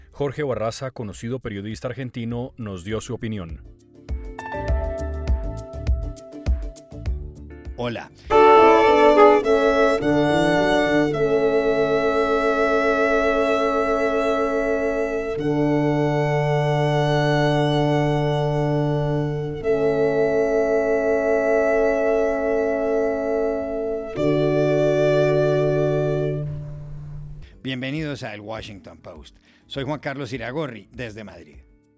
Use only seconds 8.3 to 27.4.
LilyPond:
<<
  \new Staff \with { instrumentName = "violin" } { \time 4/4 \tempo 4 = 106 d''2 e''4 fis''4~ | fis''4 e''2.~ | e''1~ | e''8 fis''2.~ fis''8~ |
fis''1 | e''1~ | e''1 | d''1 | }
  \new Staff \with { instrumentName = "saxophone" } { \time 4/4 a'4. gis'8 a'2~ | a'1~ | a'1~ | a'1~ |
a'1~ | a'1~ | a'1~ | a'1 | }
  \new Staff \with { instrumentName = "horn" } { \time 4/4 fis'8 e'8 d'4 cis'4 d'4~ | d'4 cis'2.~ | cis'1~ | cis'8 d'2.~ d'8~ |
d'1 | cis'1~ | cis'1 | fis'1 | }
  \new Staff \with { instrumentName = "tuba" } { \time 4/4 d'8 cis'8 b4 a4 d8 e8 | fis8 d8 a2.~ | a1~ | a8 d2.~ d8~ |
d1 | a1~ | a1 | d1 | }
>>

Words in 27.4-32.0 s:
bienvenidos a El Washington Post. Soy Juan Carlos Iragorri, desde Madrid.